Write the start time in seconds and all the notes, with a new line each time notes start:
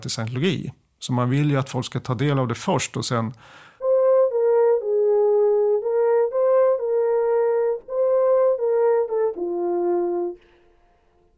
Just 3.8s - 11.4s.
3.80 C5
4.30 A#4
4.80 G#4
5.81 A#4
6.31 C5
6.79 A#4
7.88 C5
8.58 A#4
9.08 A4
9.36 F4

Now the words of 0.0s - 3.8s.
det är scientologi. Så man vill ju att folk ska ta del av det först och sen